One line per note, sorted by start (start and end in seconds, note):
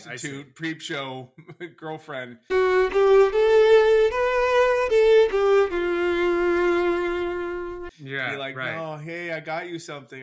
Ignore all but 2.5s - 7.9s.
2.50 2.90 F#4
2.92 3.32 G4
3.32 4.10 A4
4.10 4.89 B4
4.89 5.29 A4
5.31 5.70 G4
5.70 7.89 F4